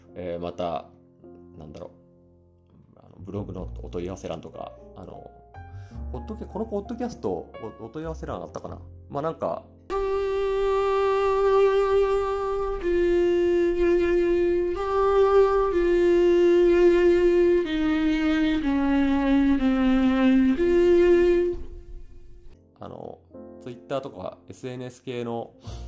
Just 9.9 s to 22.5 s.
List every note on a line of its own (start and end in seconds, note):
9.90 12.80 G4
12.82 14.75 F4
14.75 15.72 G4
15.72 17.65 F4
17.65 18.61 D#4
18.62 19.58 C#4
19.58 20.55 C4
20.57 21.53 F4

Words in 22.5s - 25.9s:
あの ツイッターとか SNS 系の、